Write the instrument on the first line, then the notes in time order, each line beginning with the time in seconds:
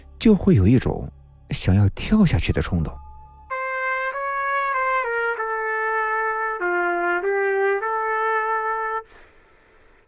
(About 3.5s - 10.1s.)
trumpet
3.50 C5
4.12 C#5
4.73 C5
5.04 A#4
5.37 A4
6.60 F4
7.22 G4
7.81 A4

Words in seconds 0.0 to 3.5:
就会有一种想要跳下去的冲动。